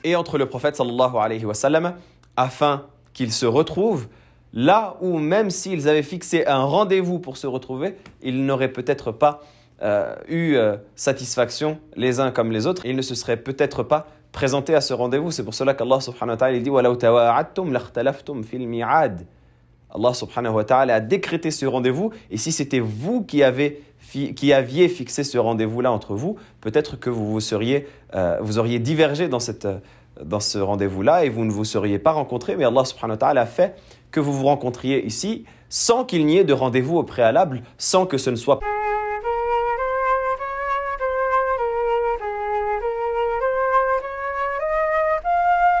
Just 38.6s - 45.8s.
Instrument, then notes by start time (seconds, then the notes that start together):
flute
38.61 G#4
39.22 A#4
39.77 C5
40.38 C#5
40.99 C5
41.57 A#4
42.19 G#4
42.81 A#4
43.40 C5
44.01 C#5
44.59 D#5
45.23 F5